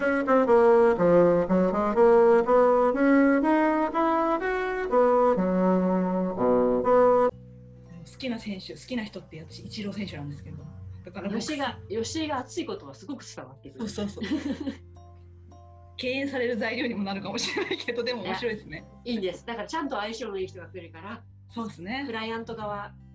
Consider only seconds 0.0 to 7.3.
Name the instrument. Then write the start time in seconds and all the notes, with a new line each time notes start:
bassoon
0.00 C#4
0.27 C4
0.46 A#3
0.97 F3
1.48 F#3
1.72 G#3
1.94 A#3
2.45 B3
2.93 C#4
3.42 D#4
3.93 E4
4.39 F#4
4.89 B3
5.35 F#3
6.36 B2
6.83 B3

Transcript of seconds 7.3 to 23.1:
好きな選手好きな人って私イチロー選手なんですけどだから僕吉井が吉井が熱いことはすごく伝わってくる。そうそうそう。敬遠される材料にもなるかもしれないけどでも面白いですね。いいんです。だからちゃんと相性のいい人が来るからクそうですね。ライアント側